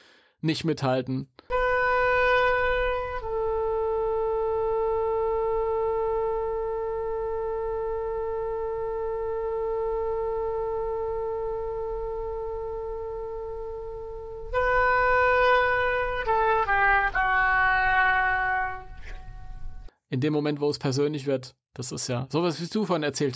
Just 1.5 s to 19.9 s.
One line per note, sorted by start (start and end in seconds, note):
1.50 3.21 B4
3.21 14.52 A4
14.52 16.26 B4
16.26 16.66 A4
16.66 17.10 G4
17.13 18.87 F#4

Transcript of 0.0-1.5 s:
nicht mithalten.